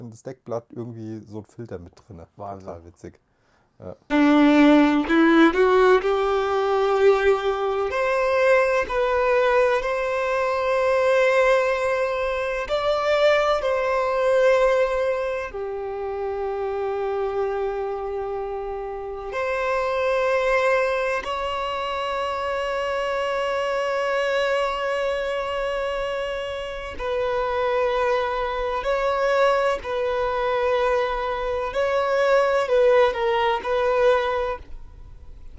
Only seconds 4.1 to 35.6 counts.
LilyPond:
\new Staff \with { instrumentName = "violin" } { \time 4/4 \tempo 4 = 63 d'4 e'8 fis'8 g'2 | c''4 b'4 c''2~ | c''4 d''4 c''2 | g'1 |
c''2 cis''2~ | cis''1 | b'2 cis''4 b'4~ | b'4 cis''4 b'8 ais'8 b'4 | }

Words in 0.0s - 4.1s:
in das Deckblatt, irgendwie so ein Filter mit drin. Wahnsinn. Total witzig. Ja.